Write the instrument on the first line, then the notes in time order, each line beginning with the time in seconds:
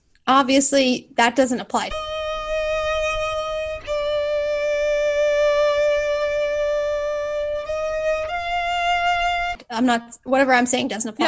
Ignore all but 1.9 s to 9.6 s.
violin
1.90 D#5
3.86 D5
7.65 D#5
8.28 F5